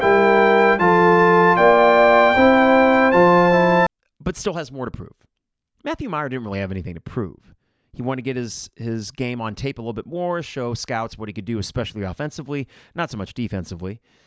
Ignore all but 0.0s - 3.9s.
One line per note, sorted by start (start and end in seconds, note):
0.00 0.78 G3
0.00 0.79 E4
0.00 0.79 A#4
0.00 0.78 G5
0.78 1.56 F3
0.78 2.34 F4
0.78 1.56 A4
0.78 1.56 A5
1.56 2.35 A#3
1.56 2.34 D5
1.56 3.11 G5
2.34 3.13 C4
2.34 3.12 E4
2.34 3.87 C5
3.11 3.87 F3
3.11 3.51 F4
3.11 3.87 A5
3.51 3.87 E4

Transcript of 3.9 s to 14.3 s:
but still has more to prove. Matthew Meyer didn't really have anything to prove. He wanted to get his his game on tape a little bit more, show scouts what he could do, especially offensively, not so much defensively.